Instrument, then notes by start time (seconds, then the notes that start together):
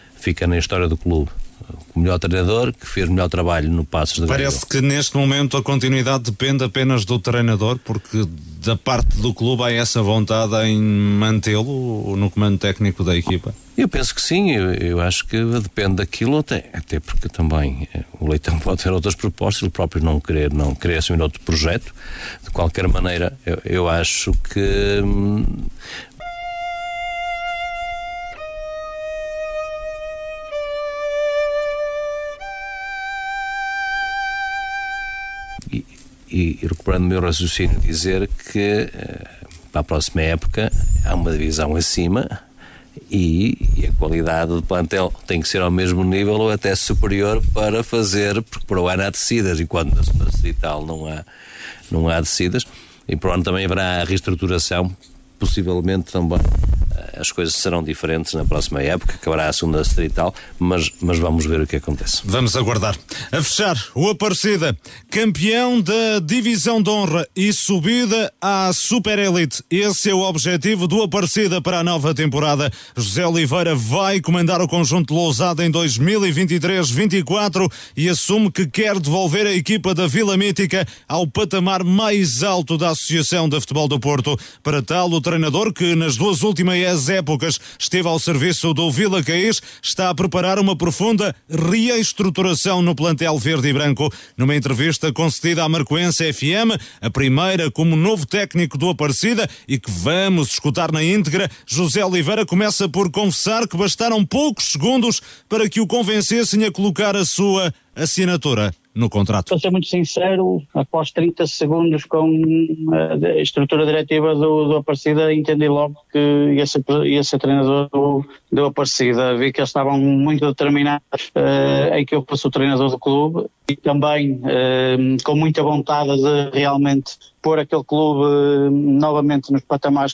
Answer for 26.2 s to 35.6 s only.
violin
26.20 F5
28.37 D#5
30.51 D5
32.39 G5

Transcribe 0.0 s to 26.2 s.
fica na história do clube. O melhor treinador que fez o melhor trabalho no Passos de Parece que neste momento a continuidade depende apenas do treinador, porque da parte do clube há essa vontade em mantê-lo no comando técnico da equipa. Eu penso que sim, eu, eu, acho que depende daquilo, até, até porque também eh, o Leitão pode ter outras propostas, ele próprio não querer, não querer assumir outro projeto. De qualquer maneira, eu, eu acho que, hum,